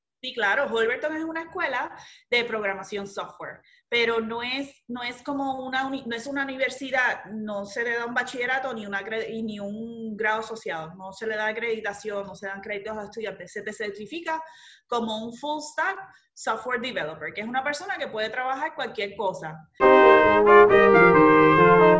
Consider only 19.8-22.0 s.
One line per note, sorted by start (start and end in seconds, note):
19.80 20.02 C4
19.80 20.45 D#4
19.80 20.24 G4
19.80 20.45 C5
20.02 20.24 A#3
20.24 20.68 G#3
20.24 20.69 G#4
20.45 20.67 F4
20.45 20.69 D5
20.68 20.91 G3
20.68 21.57 G4
20.68 21.54 A#4
20.68 20.91 D#5
20.93 21.12 F3
20.93 21.13 F5
21.12 21.56 D#3
21.12 22.00 C5
21.54 22.00 F3
21.54 21.79 F4
21.54 21.99 A4
21.79 22.00 D#4